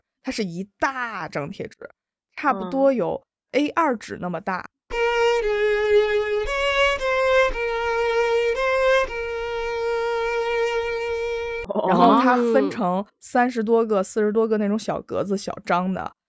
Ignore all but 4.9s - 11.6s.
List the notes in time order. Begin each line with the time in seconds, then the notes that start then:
4.91 A#4
5.42 G#4
6.46 C#5
6.99 C5
7.52 A#4
8.54 C5
9.07 A#4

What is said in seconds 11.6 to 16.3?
然后它分哦成三十多个、四十多个那种小格子、小张的，